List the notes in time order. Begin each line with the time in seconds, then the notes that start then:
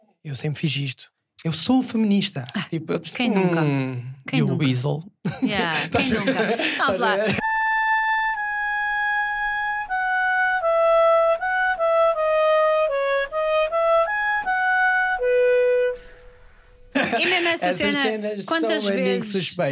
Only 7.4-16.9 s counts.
7.40 A5
8.35 G#5
9.88 F#5
10.61 E5
11.39 F#5
11.77 E5
12.14 D#5
12.89 C#5
13.31 D#5
13.70 E5
14.06 G#5
14.44 F#5
15.18 B4